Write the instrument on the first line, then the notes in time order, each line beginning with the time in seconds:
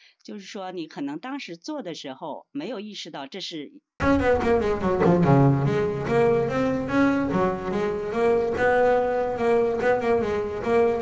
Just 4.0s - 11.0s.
double bass
4.00 C#4
4.19 B3
4.42 A#3
4.60 G#3
4.81 F#3
5.03 F3
5.24 C#3
5.65 G#3
6.07 A#3
6.48 C4
6.88 C#4
7.31 F#3
7.71 G#3
8.12 A#3
8.57 B3
9.38 A#3
9.81 B3
10.00 A#3
10.21 G#3
10.63 A#3